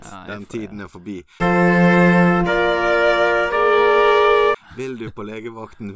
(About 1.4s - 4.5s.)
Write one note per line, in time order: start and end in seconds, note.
1.40 2.44 F3
1.40 3.51 F4
1.40 2.45 A4
1.40 2.43 C5
2.45 4.54 A#3
2.45 3.51 A#4
2.45 3.50 D5
3.50 4.54 G#4
3.50 4.54 A#4
3.50 4.54 D5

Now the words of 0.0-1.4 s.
Ja, Den tiden er forbi.